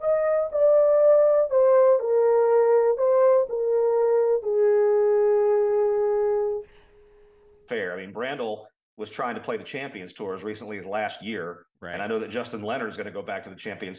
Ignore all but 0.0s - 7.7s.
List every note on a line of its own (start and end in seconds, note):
0.00 0.49 D#5
0.51 1.50 D5
1.50 1.99 C5
1.99 2.97 A#4
2.97 3.46 C5
3.49 4.42 A#4
4.42 6.64 G#4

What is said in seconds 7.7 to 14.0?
fair. I mean, Brandel was trying to play the Champions Tour as recently as last year, right and I know that Justin Leonard is going to go back to the Champions